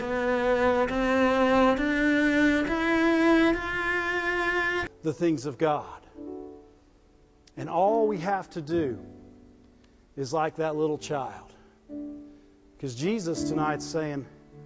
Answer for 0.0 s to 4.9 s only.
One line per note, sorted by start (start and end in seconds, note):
0.00 0.88 B3
0.89 1.77 C4
1.77 2.65 D4
2.67 3.54 E4
3.54 4.86 F4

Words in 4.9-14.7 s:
the things of God. And all we have to do is like that little child. Because Jesus tonight's saying,